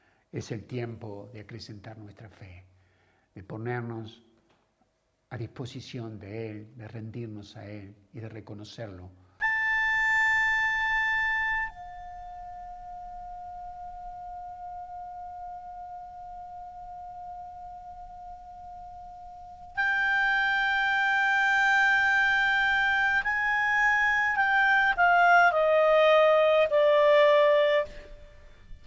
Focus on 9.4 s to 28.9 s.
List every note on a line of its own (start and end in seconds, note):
9.40 11.69 A5
11.69 19.76 F5
19.76 23.22 G5
23.24 24.36 G#5
24.36 24.93 G5
24.96 25.52 F5
25.52 26.67 D#5
26.70 27.85 D5